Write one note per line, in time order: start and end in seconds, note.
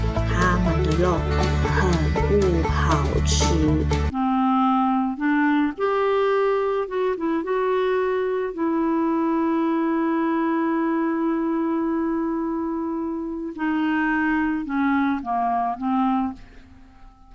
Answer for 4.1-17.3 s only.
4.10 5.17 C4
5.17 5.72 D4
5.77 6.88 G4
6.88 7.15 F#4
7.17 7.43 E4
7.43 8.53 F#4
8.53 13.53 E4
13.55 14.65 D#4
14.65 15.20 C#4
15.22 15.77 A#3
15.77 16.33 C4